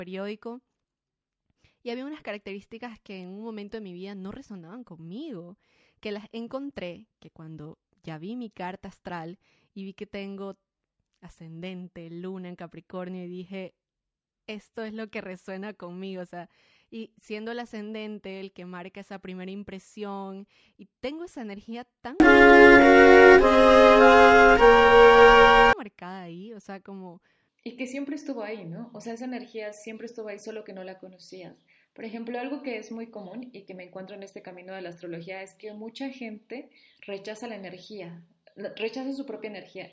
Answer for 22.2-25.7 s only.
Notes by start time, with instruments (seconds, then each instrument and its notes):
22.20 bassoon C#4, cello F4, viola G#4, clarinet F5
22.79 cello F#4, viola A#4
23.39 bassoon C4, cello G#4, viola C5, clarinet D#5
23.99 clarinet F5
24.56 bassoon A#3, cello A#4, viola C#5, clarinet G5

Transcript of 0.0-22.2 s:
periódico, y había unas características que en un momento de mi vida no resonaban conmigo, que las encontré, que cuando ya vi mi carta astral y vi que tengo ascendente, luna en Capricornio y dije, esto es lo que resuena conmigo, o sea, y siendo el ascendente el que marca esa primera impresión, y tengo esa energía tan